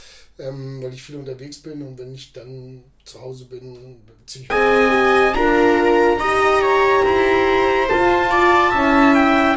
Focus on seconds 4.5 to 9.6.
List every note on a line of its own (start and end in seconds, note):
4.50 5.33 C4
4.50 4.89 G#4
4.50 5.35 D#5
4.50 5.33 G#5
4.89 5.31 G4
5.33 6.17 D4
5.33 6.20 F4
5.33 6.19 A#4
5.33 7.87 A#5
6.17 7.02 D#4
6.17 7.89 G4
6.17 6.61 D#5
6.61 7.03 C#5
7.04 7.89 E4
7.04 8.30 C5
7.89 8.73 F4
7.89 9.14 A5
8.30 8.70 D5
8.70 9.57 C#4
8.70 9.57 E4
8.70 9.55 E5
9.14 9.56 G5